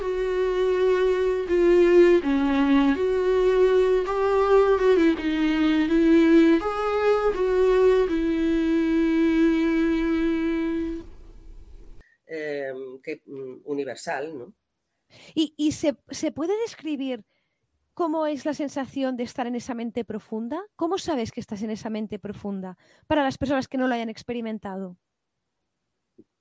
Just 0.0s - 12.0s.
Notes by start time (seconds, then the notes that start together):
0.00 F#4
1.48 F4
2.22 C#4
2.95 F#4
4.06 G4
4.78 F#4
4.96 E4
5.18 D#4
5.88 E4
6.60 G#4
7.34 F#4
8.08 E4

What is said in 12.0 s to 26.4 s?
eh, que, mm, universal, ¿no? Y, y se, se puede describir ¿Cómo es la sensación de estar en esa mente profunda? ¿Cómo sabes que estás en esa mente profunda para las personas que no lo hayan experimentado?